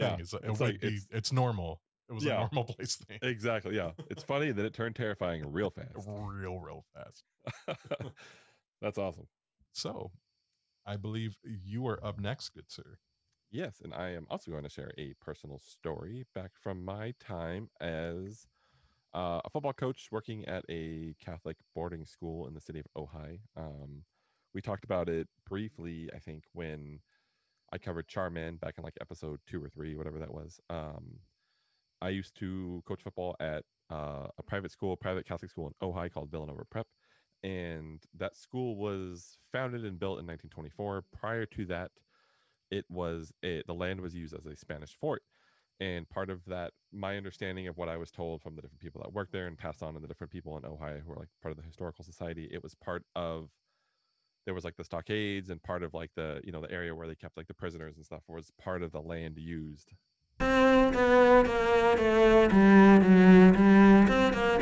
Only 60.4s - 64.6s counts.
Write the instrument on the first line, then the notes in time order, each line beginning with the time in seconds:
cello
60.40 C4
60.93 B3
61.45 A#3
61.97 A3
62.51 G3
63.01 F#3
63.54 G3
64.07 C4
64.33 A#3